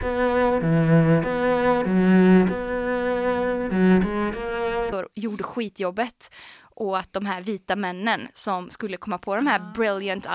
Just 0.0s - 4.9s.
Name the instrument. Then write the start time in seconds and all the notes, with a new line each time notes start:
cello
0.01 B3
0.61 E3
1.23 B3
1.85 F#3
2.49 B3
3.70 F#3
4.03 G#3
4.33 A#3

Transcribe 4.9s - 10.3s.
och gjorde skitjobbet och att de här vita männen som skulle komma på de här brilliant